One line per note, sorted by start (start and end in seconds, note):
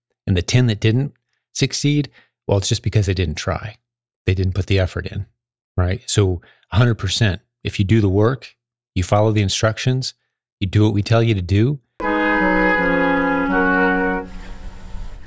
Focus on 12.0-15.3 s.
12.00 12.39 G#3
12.00 12.76 D#4
12.00 13.50 G#4
12.00 13.48 B4
12.39 12.76 F#3
12.76 13.47 F3
12.76 14.25 C#4
13.47 14.21 F#3
13.47 14.24 F#4
13.47 14.26 A#4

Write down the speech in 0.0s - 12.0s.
And the 10 that didn't succeed, well, it's just because they didn't try. They didn't put the effort in, right? So 100%, if you do the work, you follow the instructions, you do what we tell you to do,